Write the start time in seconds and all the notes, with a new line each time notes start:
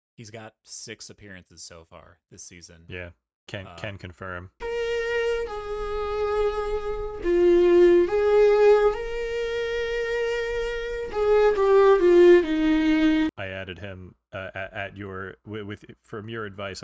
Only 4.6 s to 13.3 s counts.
4.61 A#4
5.47 G#4
7.23 F4
8.07 G#4
8.94 A#4
11.11 G#4
11.56 G4
11.99 F4
12.43 D#4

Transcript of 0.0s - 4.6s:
He's got six appearances so far this season. Yeah. Can Uh, can confirm.